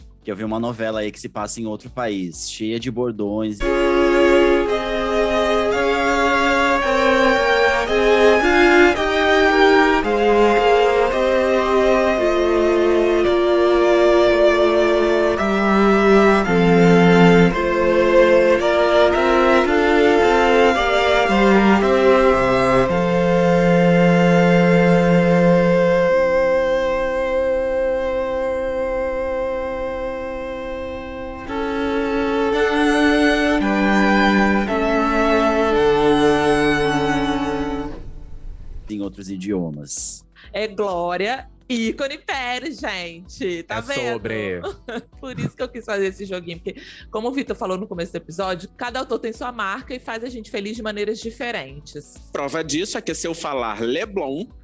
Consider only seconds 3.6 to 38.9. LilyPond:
<<
  \new Staff \with { instrumentName = "violin" } { \time 4/4 \tempo 4 = 56 cis''4 dis''4 f''4 g''4 | gis''4 g''4 f''4 dis''4~ | dis''4 d''2 e''4 | f''4 c''4 d''8 e''8 f''4~ |
f''4 e''4 f''2~ | f''4 g''2.~ | g''2. fis''4 | g''4 e''4 fis''2 | }
  \new Staff \with { instrumentName = "violin" } { \time 4/4 gis'2 cis''2 | dis''8 f''8 dis''8 ais'8 c''2~ | c''4 ais'2. | a'4 c''4 ais'4 a'4 |
d''8 c''16 ais'16 c''2.~ | c''1~ | c''2 a'2 | b'4 a'2. | }
  \new Staff \with { instrumentName = "viola" } { \time 4/4 f'4 gis'2 ais'4 | gis'8 f'8 g'4 gis'4 g'4 | f'2. g'4 | c'4 f'2. |
g'2 a'2~ | a'4 e'2.~ | e'2. d'4~ | d'4 cis'4 d'4 cis'4 | }
  \new Staff \with { instrumentName = "cello" } { \time 4/4 cis'4 c'4 cis'4 c'8 ais8 | c'8 d'8 dis'4 gis8 ais8 c'4 | a4 ais4 a4 g4 | f4 a4 ais8 c'8 d'8 c'8 |
ais8 g8 c'8 c8 f2~ | f4 c'2.~ | c'2 cis'4 d'4 | g4 a4 d2 | }
>>